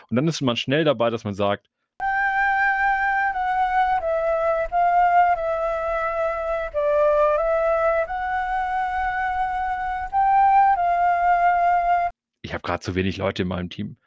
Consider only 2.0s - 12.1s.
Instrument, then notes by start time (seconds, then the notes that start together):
flute
2.00 G5
3.32 F#5
4.00 E5
4.71 F5
5.35 E5
6.73 D5
7.37 E5
8.06 F#5
10.11 G5
10.75 F5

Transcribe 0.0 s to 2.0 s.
Und dann ist man schnell dabei, dass man sagt,